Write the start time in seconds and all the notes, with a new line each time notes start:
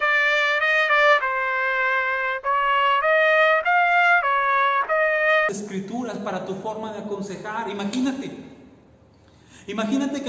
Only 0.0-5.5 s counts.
0.00 D5
0.60 D#5
0.89 D5
1.21 C5
2.43 C#5
3.01 D#5
3.64 F5
4.22 C#5
4.88 D#5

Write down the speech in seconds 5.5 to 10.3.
escrituras para tu forma de aconsejar. Imagínate, imagínate que